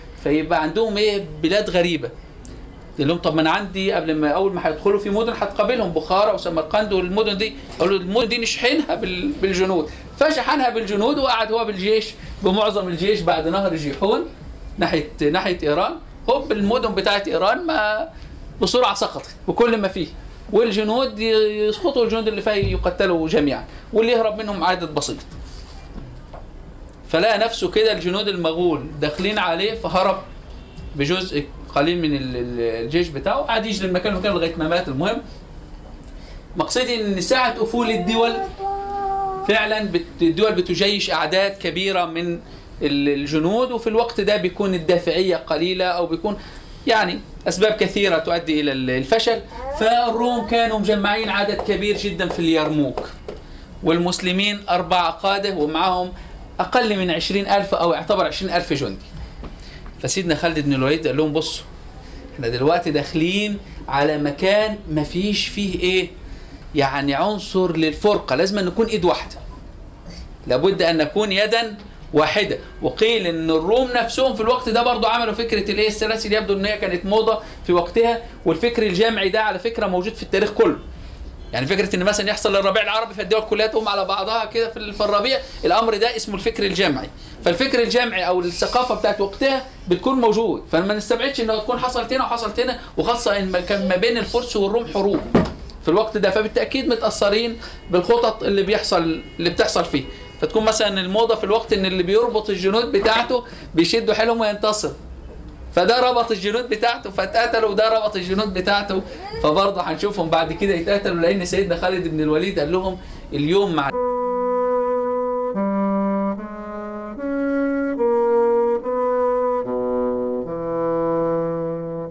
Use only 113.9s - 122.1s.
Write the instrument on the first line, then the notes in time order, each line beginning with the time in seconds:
bassoon
113.90 B3
115.53 G3
116.36 G#3
117.15 C#4
117.96 A#3
118.82 B3
119.63 B2
120.45 E3